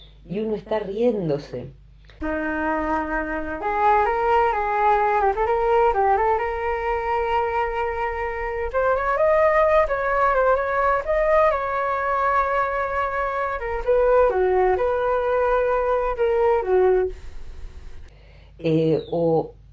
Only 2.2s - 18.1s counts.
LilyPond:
\new Staff \with { instrumentName = "flute" } { \time 4/4 \tempo 4 = 129 dis'2. gis'4 | ais'4 gis'4. g'16 a'16 ais'4 | g'8 a'8 ais'2.~ | ais'2 c''8 cis''8 dis''4~ |
dis''8 cis''4 c''8 cis''4 dis''4 | cis''1~ | cis''8 ais'8 b'4 fis'4 b'4~ | b'2 ais'4 fis'4 | }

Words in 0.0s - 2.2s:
y uno está riéndose.